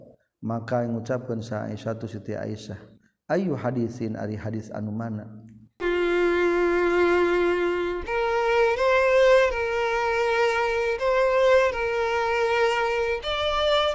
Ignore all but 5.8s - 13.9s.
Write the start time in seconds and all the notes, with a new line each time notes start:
5.80 F4
8.06 A#4
8.77 C5
9.50 A#4
10.99 C5
11.72 A#4
13.23 D5